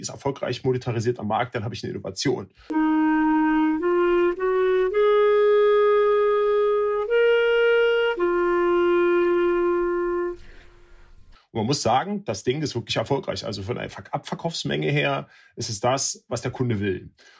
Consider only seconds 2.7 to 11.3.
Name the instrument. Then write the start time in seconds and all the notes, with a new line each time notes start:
clarinet
2.70 D#4
3.79 F4
4.36 F#4
4.90 G#4
7.07 A#4
8.17 F4